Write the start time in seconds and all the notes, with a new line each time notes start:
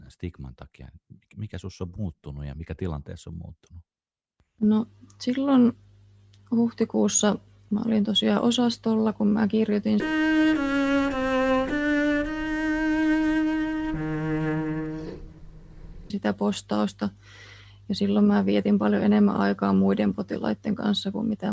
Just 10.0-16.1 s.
10.00 D#4
10.55 C#4
11.11 C4
11.69 D4
12.25 D#4
13.93 D#3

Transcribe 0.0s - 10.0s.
stigman takia. Mikä sinussa on muuttunut ja mikä tilanteessa on muuttunut? No silloin huhtikuussa mä olin tosiaan osastolla, kun mä kirjoitin